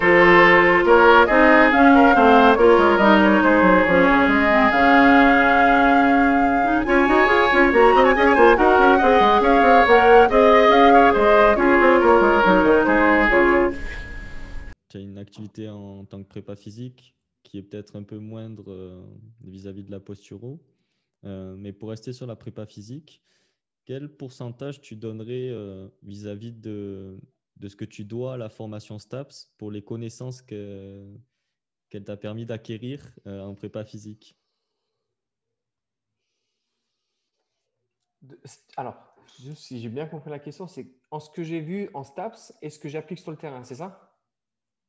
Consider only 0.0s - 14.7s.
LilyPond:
<<
  \new Staff \with { instrumentName = "flute" } { \time 4/4 \tempo 4 = 140 c''2 cis''4 dis''4 | f''2 cis''4 dis''8 cis''8 | c''4 cis''4 dis''4 f''4~ | f''1 |
gis''2 ais''8. gis''4~ gis''16 | fis''2 f''4 fis''4 | dis''4 f''4 dis''4 cis''4~ | cis''2 c''4 cis''4 | }
  \new Staff \with { instrumentName = "oboe" } { \time 4/4 a'2 ais'4 gis'4~ | gis'8 ais'8 c''4 ais'2 | gis'1~ | gis'1 |
cis''2~ cis''8 dis''16 cis''16 dis''16 cis''16 c''8 | ais'4 dis''4 cis''2 | dis''4. cis''8 c''4 gis'4 | ais'2 gis'2 | }
  \new Staff \with { instrumentName = "clarinet" } { \time 4/4 f'2. dis'4 | cis'4 c'4 f'4 dis'4~ | dis'4 cis'4. c'8 cis'4~ | cis'2.~ cis'8 dis'8 |
f'8 fis'8 gis'8 f'8 fis'4 gis'8 f'8 | fis'4 gis'2 ais'4 | gis'2. f'4~ | f'4 dis'2 f'4 | }
  \new Staff \with { instrumentName = "bassoon" } { \time 4/4 f2 ais4 c'4 | cis'4 a4 ais8 gis8 g4 | gis8 fis8 f8 cis8 gis4 cis4~ | cis1 |
cis'8 dis'8 f'8 cis'8 ais8 c'8 cis'8 ais8 | dis'8 cis'8 c'8 gis8 cis'8 c'8 ais4 | c'4 cis'4 gis4 cis'8 c'8 | ais8 gis8 fis8 dis8 gis4 cis4 | }
>>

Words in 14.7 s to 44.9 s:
as, une activité en tant que prépa physique. qui est peut-être un peu moindre vis-à-vis de la posturo. mais pour rester sur la prépa physique, quel pourcentage tu donnerais vis-à-vis de, de, ce que tu dois à la formation STAPS pour les connaissances qu'elle t'a permis d'acquérir en prépa physique Alors, si j'ai bien compris la question, c'est en ce que j'ai vu en STAPS et ce que j'applique sur le terrain, c'est ça?